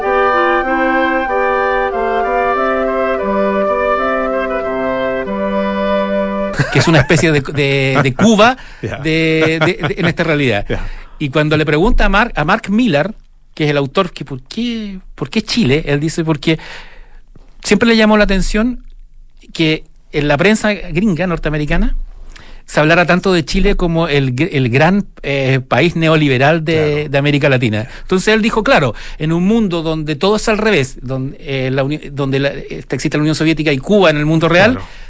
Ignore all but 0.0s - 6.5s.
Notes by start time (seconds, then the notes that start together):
0.00 B3 G4 D5 G5
0.32 F4
0.61 C4 E4 C5
1.25 B3 G4 D5
1.91 A3 C5 F5
2.23 B3 D5
2.55 C4 E5
2.86 C5
3.17 G3 B4 D5
3.65 B3 D5
3.96 C4 E5
4.32 C5
4.49 B4
4.62 C3 C5
5.25 G3 B4 D5